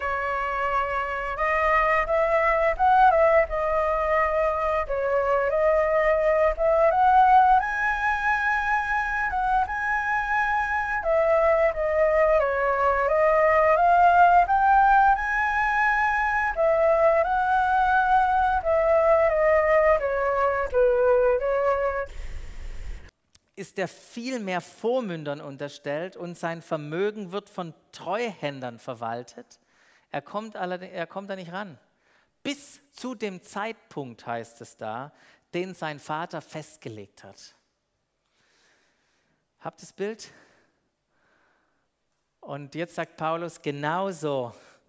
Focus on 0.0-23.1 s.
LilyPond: \new Staff \with { instrumentName = "flute" } { \time 4/4 \tempo 4 = 87 cis''2 dis''4 e''4 | fis''8 e''8 dis''2 cis''4 | dis''4. e''8 fis''4 gis''4~ | gis''4. fis''8 gis''2 |
e''4 dis''4 cis''4 dis''4 | f''4 g''4 gis''2 | e''4 fis''2 e''4 | dis''4 cis''4 b'4 cis''4 | }